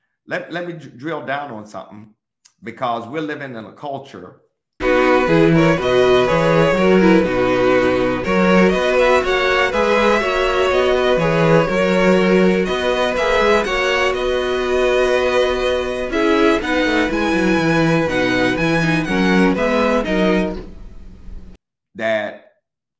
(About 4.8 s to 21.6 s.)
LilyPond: <<
  \new Staff \with { instrumentName = "violin" } { \time 4/4 \tempo 4 = 122 b'4. cis''8 dis''4 cis''4~ | cis''8 b'2~ b'8 cis''4 | dis''8 e''8 fis''4 e''2 | dis''4 cis''2. |
dis''4 e''4 fis''4 dis''4~ | dis''2. e''4 | fis''4 gis''2 fis''4 | gis''4 fis''4 e''4 dis''4 | }
  \new Staff \with { instrumentName = "violin" } { \time 4/4 fis'4 gis'8 ais'8 b'2 | ais'4 fis'2 ais'4 | b'4 cis''4 b'4 cis''4~ | cis''8 b'4. ais'2 |
b'2 cis''4 b'4~ | b'2. gis'4 | b'1~ | b'4 ais'4 b'4 ais'4 | }
  \new Staff \with { instrumentName = "viola" } { \time 4/4 dis'4 e'4 fis'4 gis'4 | fis'8 e'8 dis'2 fis'4~ | fis'2 gis'4 fis'4~ | fis'4 gis'4 fis'2~ |
fis'4 gis'4 fis'2~ | fis'2. e'4 | dis'4 e'2 dis'4 | e'8 dis'8 cis'4 b4 dis'4 | }
  \new Staff \with { instrumentName = "cello" } { \time 4/4 b4 e4 b,4 e4 | fis4 b,2 fis4 | b4 ais4 gis4 ais4 | b4 e4 fis2 |
b4 ais8 gis8 ais4 b4~ | b2. cis'4 | b8 a8 gis8 fis8 e4 b,4 | e4 fis4 gis4 fis4 | }
>>